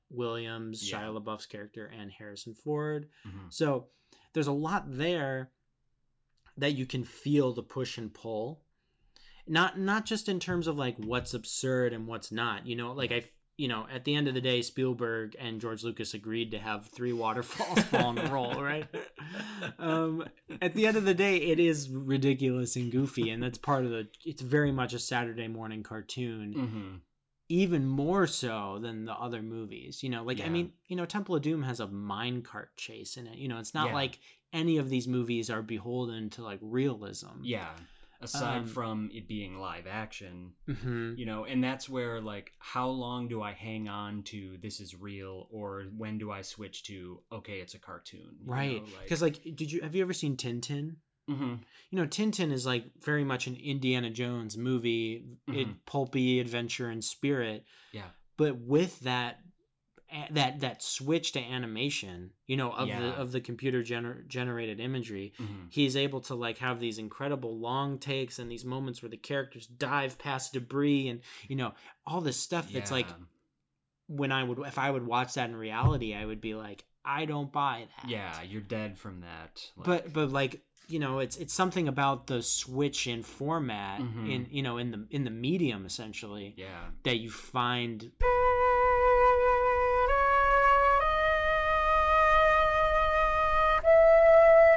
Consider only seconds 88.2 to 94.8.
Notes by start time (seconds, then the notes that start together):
88.21 B4
90.07 C#5
91.00 D#5
93.82 E5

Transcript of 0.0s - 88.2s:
Williams, Yeah. Shia LaBeouf's character, and Harrison Ford. Mhm. So there's a lot there that you can feel the push and pull. Not not just in terms of like what's absurd and what's not. You know, like I you know, at the end of the day, Spielberg and George Lucas agreed to have three waterfalls fall in a roll, right? Um, at the end of the day, it is ridiculous and goofy, and that's part of the. It's very much a Saturday morning cartoon, Mhm. even more so than the other movies. You know, like I mean, you know, Temple of Doom has a minecart chase in it. You know, it's not Yeah. like any of these movies are beholden to like realism. yeah aside Um, from it being live action hmm you know and that's where like how long do i hang on to this is real or when do i switch to okay it's a cartoon you Right. know, like- Because like, did you have you ever seen Tintin? Mhm. You know, Tintin is like very much an Indiana Jones movie, it Mhm. pulpy adventure and spirit. yeah but with that that that switch to animation you know of the of the computer gener- generated imagery Mhm. he's able to like have these incredible long takes and these moments where the characters dive past debris and you know all this stuff that's like when i would if i would watch that in reality i would be like i don't buy that. Yeah you're dead from that like, but but like you know it's it's something about the switch in format Mhm. in you know in the in the medium essentially yeah that you find